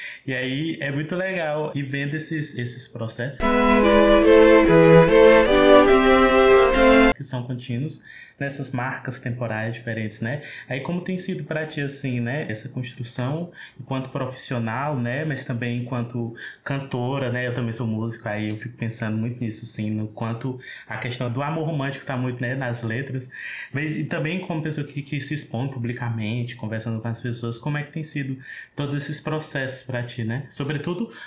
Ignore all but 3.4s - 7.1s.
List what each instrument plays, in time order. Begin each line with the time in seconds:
3.40 cello G#3, viola B3, violin B4 E5
3.83 viola E4, violin D5
4.22 cello A3, violin A4 C5
4.66 cello E3, violin G#4 B4
5.07 cello A3, violin A4 C5
5.45 cello B3, viola D4, violin G4 D5
5.87 cello C4, viola C4, violin E5
6.29 viola G4, violin C5
6.52 cello A#3
6.72 cello A3, viola C4, violin F5